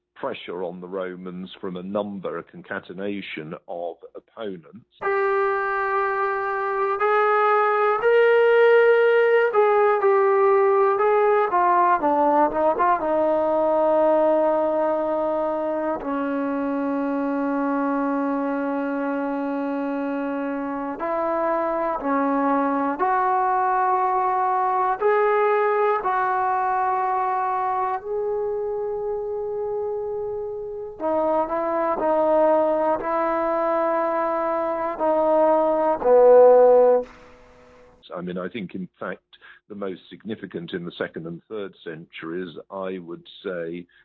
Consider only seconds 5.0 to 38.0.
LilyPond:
\new Staff \with { instrumentName = "trombone" } { \time 4/4 \tempo 4 = 60 g'2 gis'4 ais'4~ | ais'8 gis'8 g'4 gis'8 f'8 d'8 dis'16 f'16 | dis'2. cis'4~ | cis'1 |
e'4 cis'4 fis'2 | gis'4 fis'2 gis'4~ | gis'2 dis'8 e'8 dis'4 | e'2 dis'4 b4 | }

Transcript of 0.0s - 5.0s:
pressure on the Romans from a number, a concatenation of opponents.